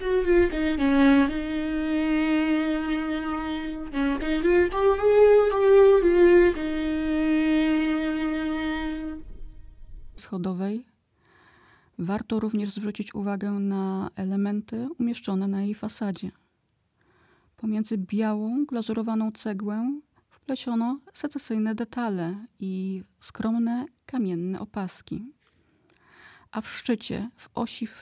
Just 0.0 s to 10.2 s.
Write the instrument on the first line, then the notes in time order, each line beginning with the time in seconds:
viola
0.00 F#4
0.24 F4
0.51 D#4
0.78 C#4
1.28 D#4
3.92 C#4
4.21 D#4
4.42 F4
4.72 G4
4.98 G#4
5.50 G4
6.01 F4
6.55 D#4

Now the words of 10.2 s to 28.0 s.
schodowej, warto również zwrócić uwagę na elementy umieszczone na jej fasadzie. Pomiędzy białą, glazurowaną cegłę wpleciono secesyjne detale i skromne kamienne opaski. A w szczycie, w osi